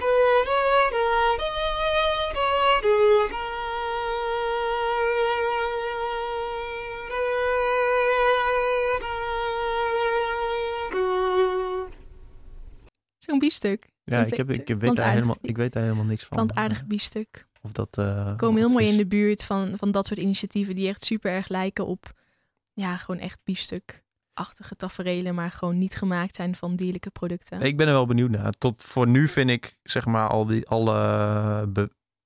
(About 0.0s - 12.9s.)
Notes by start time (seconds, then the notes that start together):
0.00 B4
0.45 C#5
0.91 A#4
1.38 D#5
2.34 C#5
2.82 G#4
3.31 A#4
7.10 B4
9.01 A#4
10.92 F#4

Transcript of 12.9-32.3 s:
zo'n biefstuk. Ja, ik, heb, ik, weet daar helemaal, ik weet daar helemaal niks van. Plantaardig biefstuk. Of dat, eh, komen heel mooi is. in de buurt van, van dat soort initiatieven die echt super erg lijken op ja, gewoon echt biefstuk-achtige taferelen, maar gewoon niet gemaakt zijn van dierlijke producten. Ik ben er wel benieuwd naar. Tot voor nu vind ik, zeg maar, al die, alle, be-